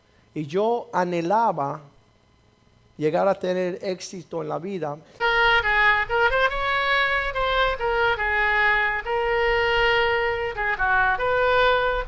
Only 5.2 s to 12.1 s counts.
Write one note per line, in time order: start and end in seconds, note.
5.20 5.63 A#4
5.63 6.06 G#4
6.09 6.30 A#4
6.30 6.49 C5
6.49 7.34 C#5
7.34 7.76 C5
7.79 8.17 A#4
8.17 9.03 G#4
9.05 10.55 A#4
10.55 10.77 G#4
10.78 11.18 F#4
11.18 12.04 B4